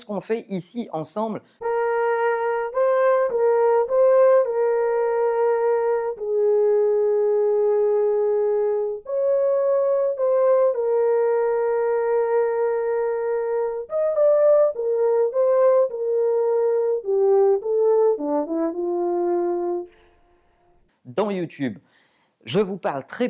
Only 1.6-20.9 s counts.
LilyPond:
\new Staff \with { instrumentName = "horn" } { \time 4/4 \tempo 4 = 105 ais'2 c''4 ais'4 | c''4 ais'2. | gis'1~ | gis'4 cis''2 c''4 |
ais'1~ | ais'4. dis''8 d''4 ais'4 | c''4 ais'2 g'4 | a'4 d'8 e'8 f'2 | }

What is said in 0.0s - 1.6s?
qu'on fait ici ensemble